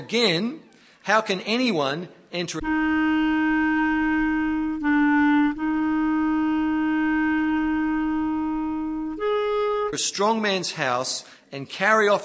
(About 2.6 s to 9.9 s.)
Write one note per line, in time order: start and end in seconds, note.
2.62 4.81 D#4
4.81 5.54 D4
5.54 9.17 D#4
9.17 9.90 G#4